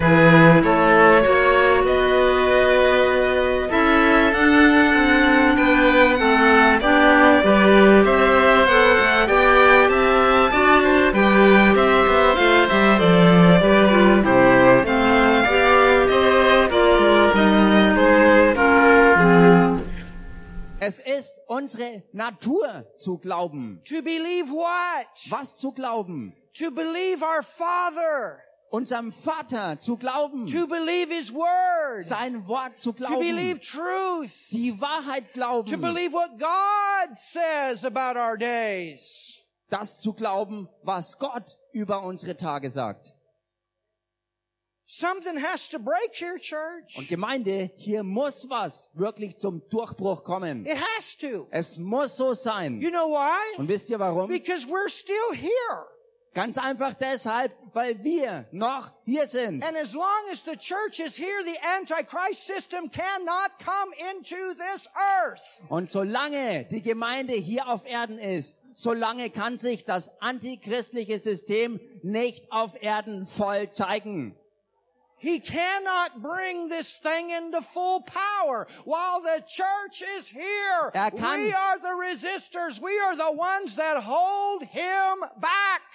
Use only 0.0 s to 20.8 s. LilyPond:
<<
  \new Staff \with { instrumentName = "violin" } { \time 4/4 \tempo 4 = 97 b'4 cis''2 dis''4~ | dis''2 e''4 fis''4~ | fis''4 g''4 fis''4 d''4~ | d''4 e''4 fis''4 g''4 |
a''2 g''4 e''4 | f''8 e''8 d''2 c''4 | f''2 dis''4 d''4 | dis''4 c''4 ais'4 gis'4 | }
  \new Staff \with { instrumentName = "oboe" } { \time 4/4 gis'4 a'4 cis''4 b'4~ | b'2 a'2~ | a'4 b'4 a'4 g'4 | b'4 c''2 d''4 |
e''4 d''8 c''8 b'4 c''4~ | c''2 b'4 g'4 | c''4 d''4 c''4 ais'4~ | ais'4 gis'4 f'2 | }
  \new Staff \with { instrumentName = "clarinet" } { \time 4/4 e'2 fis'2~ | fis'2 e'4 d'4~ | d'2 c'4 d'4 | g'2 a'4 g'4~ |
g'4 fis'4 g'2 | f'8 g'8 a'4 g'8 f'8 e'4 | c'4 g'2 f'4 | dis'2 cis'4 c'4 | }
  \new Staff \with { instrumentName = "cello" } { \time 4/4 e4 a4 ais4 b4~ | b2 cis'4 d'4 | c'4 b4 a4 b4 | g4 c'4 b8 a8 b4 |
c'4 d'4 g4 c'8 b8 | a8 g8 f4 g4 c4 | a4 b4 c'4 ais8 gis8 | g4 gis4 ais4 f4 | }
>>